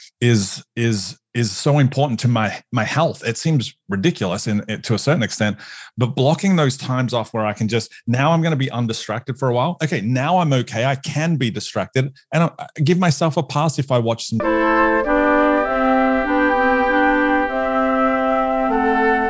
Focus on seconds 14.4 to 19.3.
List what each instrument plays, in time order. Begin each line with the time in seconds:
14.40 bassoon A3, clarinet E4, oboe A4, flute C5
15.03 bassoon B3, clarinet D4, oboe G4, flute D5
15.63 clarinet C4, bassoon C4, flute E5
16.22 bassoon B3, clarinet D4, flute G5
16.55 clarinet C4
16.88 clarinet D4
17.47 clarinet C4, bassoon C4, flute E5
18.68 bassoon A3, oboe A4, flute F#5